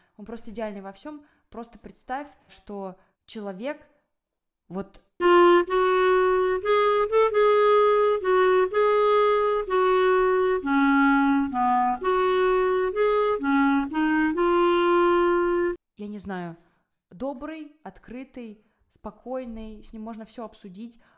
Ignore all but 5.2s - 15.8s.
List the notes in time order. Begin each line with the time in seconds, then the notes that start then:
5.20 F4
5.67 F#4
6.61 G#4
7.09 A4
7.31 G#4
8.20 F#4
8.70 G#4
9.67 F#4
10.61 C#4
11.50 B3
12.01 F#4
12.92 G#4
13.39 C#4
13.90 D#4
14.34 F4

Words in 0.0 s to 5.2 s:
Он просто идеальный во всем. Просто представь, что человек, вот